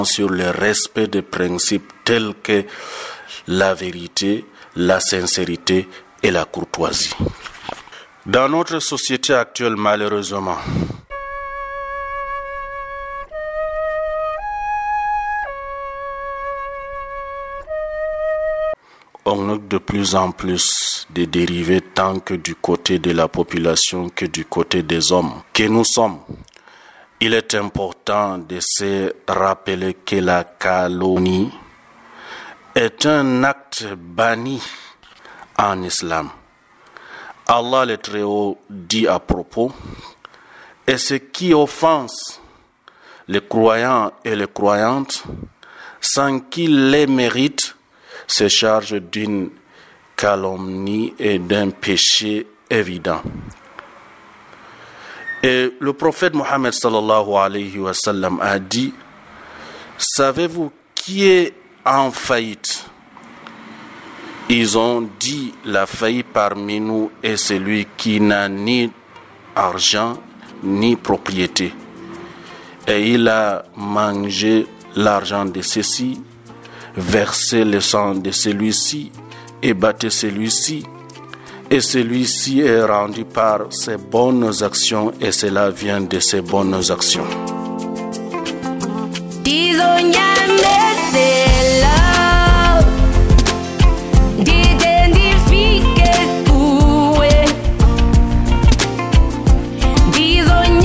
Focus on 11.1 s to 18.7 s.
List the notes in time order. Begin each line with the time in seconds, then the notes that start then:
11.10 C#5
13.30 D#5
14.37 G#5
15.45 C#5
17.66 D#5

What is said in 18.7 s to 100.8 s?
on note de plus en plus des dérivés tant que du côté de la population que du côté des hommes que nous sommes. Il est important de se rappeler que la calomnie est un acte banni en islam. Allah le Très-Haut dit à propos, et ce qui offense les croyants et les croyantes sans qu'ils les méritent se charge d'une calomnie et d'un péché évident. Et le prophète Mohammed sallallahu alayhi wa sallam a dit, savez-vous qui est en faillite? Ils ont dit, la faillite parmi nous est celui qui n'a ni argent ni propriété. Et il a mangé l'argent de ceci, versé le sang de celui-ci et battu celui-ci. Et celui-ci est rendu par ses bonnes actions et cela vient de ses bonnes actions.